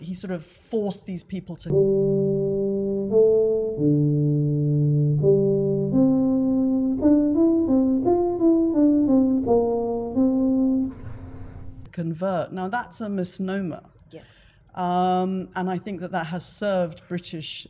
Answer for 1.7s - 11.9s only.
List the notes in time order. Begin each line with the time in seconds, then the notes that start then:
1.70 G3
3.10 A3
3.77 D3
5.21 G3
5.92 C4
7.01 D4
7.34 E4
7.67 C4
8.05 F4
8.39 E4
8.73 D4
9.07 C4
9.46 A#3
10.14 C4